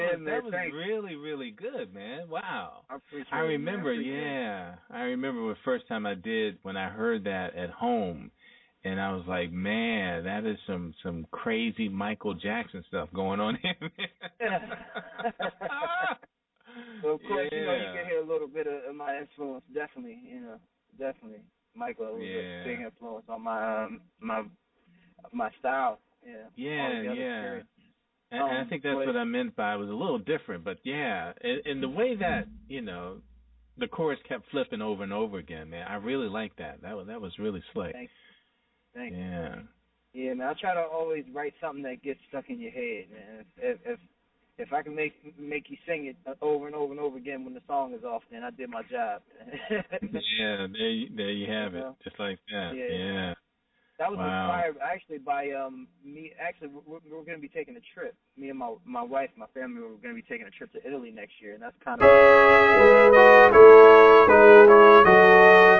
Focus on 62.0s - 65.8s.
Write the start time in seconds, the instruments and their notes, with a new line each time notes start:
62.00 tuba C#4, trombone G#4, horn C#5, trumpet E5
62.75 tuba G#3, horn B4
63.12 trombone F#4, trumpet D#5
63.51 tuba A3, trombone E4, horn A4, trumpet C#5
64.27 tuba G#3, trombone D#4, horn G#4, trumpet B4
64.66 trombone E4, trumpet C#5
65.04 tuba F#3, trombone F#4, horn A4, trumpet D#5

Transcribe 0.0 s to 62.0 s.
was man, that was thanks. really really good, man. Wow. I I remember, it. I yeah, I remember the first time I did when I heard that at home, and I was like, man, that is some some crazy Michael Jackson stuff going on here. So of course, you know, you can hear a little bit of, my influence. Definitely, you know, definitely. Michael was Yeah. a big influence on my um, my my style. Yeah. Yeah, yeah. And, and I Um, think that's but- what I meant by it was a little different, but yeah, and, and the way that you know the chorus kept flipping over and over again, man, I really like that. That was that was really slick. Thanks. Thanks. Yeah, Yeah, man. I try to always write something that gets stuck in your head, man. If if if I can make make you sing it over and over and over again when the song is off, then I did my job. yeah. There, you, there you have it, just like that. Yeah. Yeah. That was Wow. inspired actually by um me. Actually, we're, we're going to be taking a trip. Me and my my wife, my family, we're going to be taking a trip to Italy next year, and that's kind